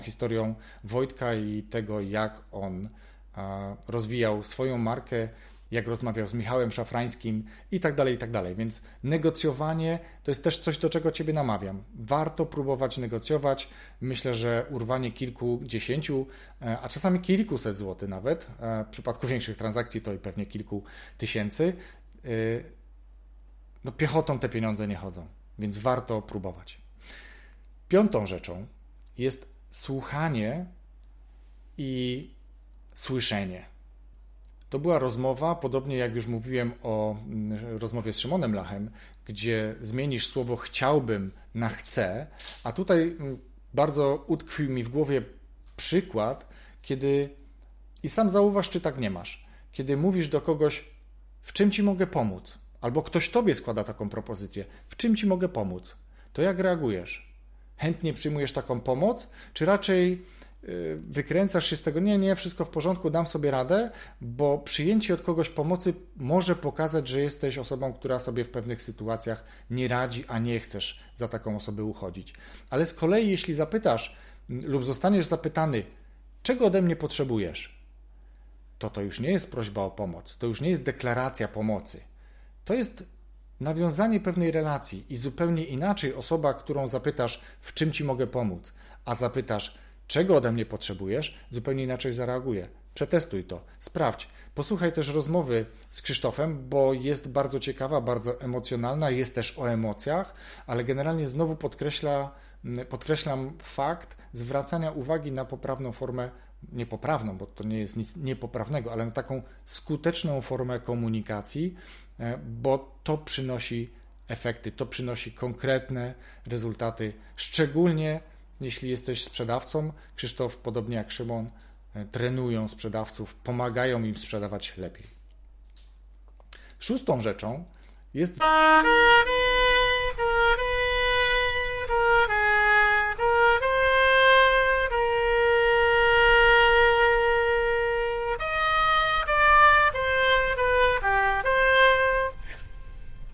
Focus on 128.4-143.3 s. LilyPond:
\new Staff \with { instrumentName = "oboe" } { \time 4/4 \tempo 4 = 138 dis'4 ais'4 b'2 | ais'4 b'2. | ais'4 gis'2 ais'4 | c''2. ais'4~ |
ais'1~ | ais'2. dis''4~ | dis''4 d''4. c''4. | b'4 g'4 c''2 | }